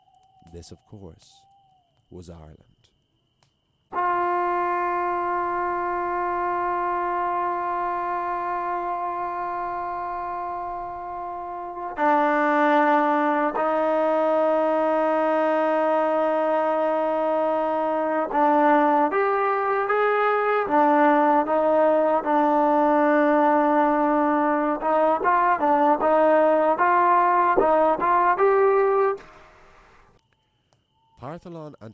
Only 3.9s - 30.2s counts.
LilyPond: \new Staff \with { instrumentName = "trombone" } { \time 4/4 \tempo 4 = 76 f'1~ | f'1~ | f'2~ f'16 d'4.~ d'16~ | d'16 dis'2.~ dis'8.~ |
dis'2~ dis'16 d'4 g'8.~ | g'16 gis'4 d'4 dis'4 d'8.~ | d'2~ d'8 dis'8 f'8 d'8 | dis'4 f'4 dis'8 f'8 g'4 | }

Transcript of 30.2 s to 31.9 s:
Partholon and